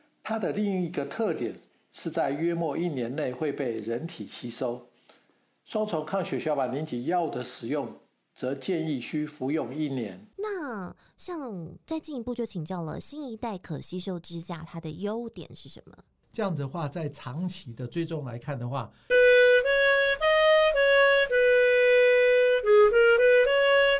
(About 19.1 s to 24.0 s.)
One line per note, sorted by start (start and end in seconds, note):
19.10 19.64 B4
19.64 20.18 C#5
20.20 20.74 D#5
20.74 21.28 C#5
21.29 22.63 B4
22.63 22.90 G#4
22.91 23.18 A#4
23.18 23.45 B4
23.46 23.99 C#5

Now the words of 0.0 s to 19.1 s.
它的另一个特点是在约莫一年内会被人体吸收。双重抗血小板凝集药物的使用，则建议需服用一年。那像再进一步就请教了，新一代可吸收支架它的优点是什么？这样子的话，在长期的追踪来看的话，